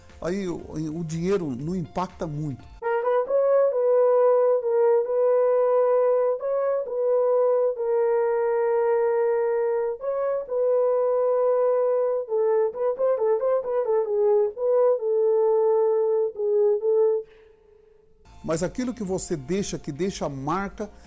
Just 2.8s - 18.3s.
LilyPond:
\new Staff \with { instrumentName = "horn" } { \time 4/4 \tempo 4 = 133 ais'8 b'8 cis''4 b'2 | ais'4 b'2. | cis''4 b'2 ais'4~ | ais'1 |
cis''4 b'2.~ | b'4 a'4 b'8 c''8 a'8 c''8 | b'8 a'8 gis'4 b'4 a'4~ | a'2 gis'4 a'4 | }